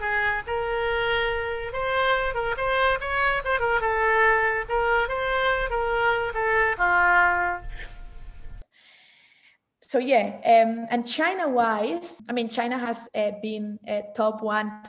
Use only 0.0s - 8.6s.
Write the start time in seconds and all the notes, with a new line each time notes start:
0.00 G#4
0.47 A#4
1.72 C5
2.34 A#4
2.57 C5
3.00 C#5
3.44 C5
3.59 A#4
3.80 A4
4.68 A#4
5.08 C5
5.69 A#4
6.34 A4
6.77 F4